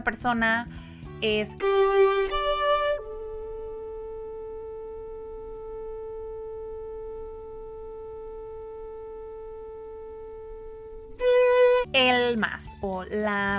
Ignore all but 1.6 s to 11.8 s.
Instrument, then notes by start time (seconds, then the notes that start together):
violin
1.60 G4
2.30 D5
2.97 A4
11.20 B4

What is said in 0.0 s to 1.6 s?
persona es